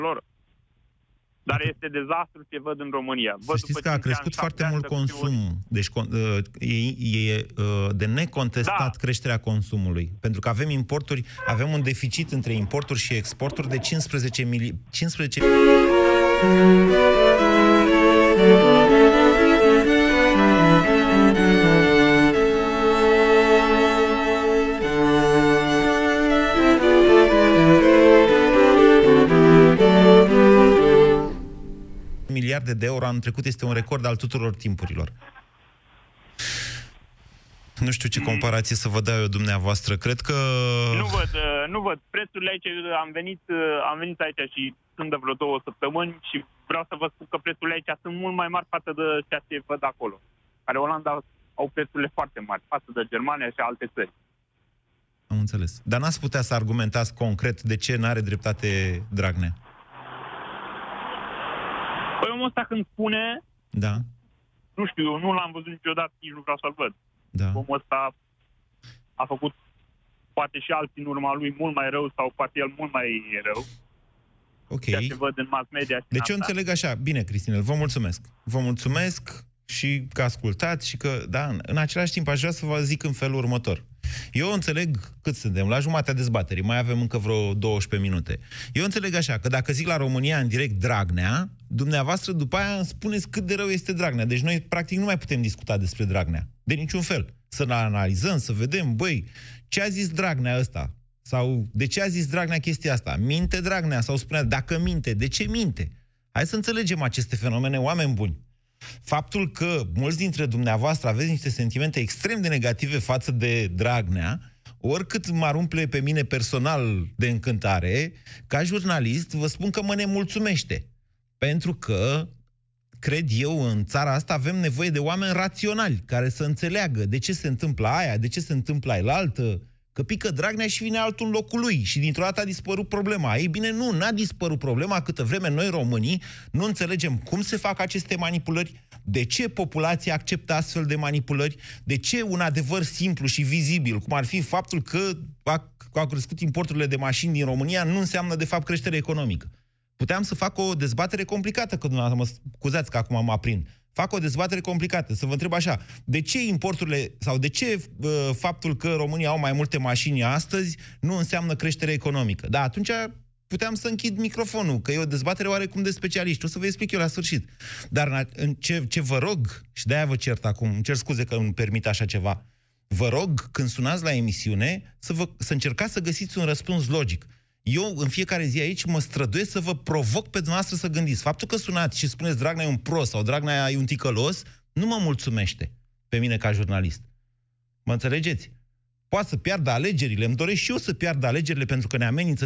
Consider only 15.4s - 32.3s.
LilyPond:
<<
  \new Staff \with { instrumentName = "violin" } { \time 4/4 \tempo 4 = 121 cis''2. d''4 | e''4 cis''4 d''4 e''4~ | e''4 fis''4 e''2 | fis''2 e''2~ |
e''2. fis''4~ | fis''2 e''4 d''4~ | d''4 c''4 b'4 a'4 | g'4 d''4 b'4 a'4 | }
  \new Staff \with { instrumentName = "violin" } { \time 4/4 gis'4 ais'2 b'4~ | b'4 a'2.~ | a'4. b'4. a'4~ | a'1~ |
a'1~ | a'2. gis'8 a'8 | b'4. a'4 g'4 fis'8 | e'4 a'4 g'2 | }
  \new Staff \with { instrumentName = "viola" } { \time 4/4 f'2 fis'2 | e'2 a8 b8 cis'8 d'8 | e'8 cis'8 d'2 cis'4 | d'2 cis'2~ |
cis'2. d'4~ | d'2~ d'8 e'8 f'4 | e'2 d'4. c'8 | b4 a4 b8 c'8 d'4 | }
  \new Staff \with { instrumentName = "cello" } { \time 4/4 cis'4 ais4 fis4 b8 a8 | gis4 a4 fis8 d8 a8 b8 | cis'8 a8 d'8 b8 g8 e8 a8 g8 | fis8 e8 d4 a2~ |
a2. d4~ | d4 d'4. c'8 b8 a8 | gis8 e8 a4 b8 c'8 d'8 d8 | e4 fis4 g4 d4 | }
>>